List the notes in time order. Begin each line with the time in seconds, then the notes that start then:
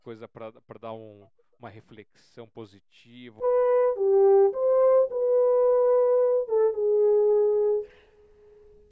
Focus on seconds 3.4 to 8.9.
3.40 B4
3.96 G4
4.53 C5
5.10 B4
6.48 A4
6.73 G#4